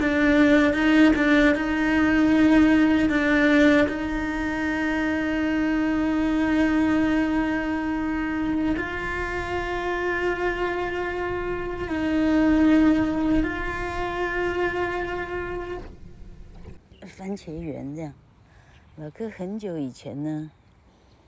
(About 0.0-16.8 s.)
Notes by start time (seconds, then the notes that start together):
0.00 D4
0.73 D#4
1.15 D4
1.55 D#4
3.09 D4
3.88 D#4
8.76 F4
11.88 D#4
13.43 F4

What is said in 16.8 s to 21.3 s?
番茄园这样。老柯很久以前呢，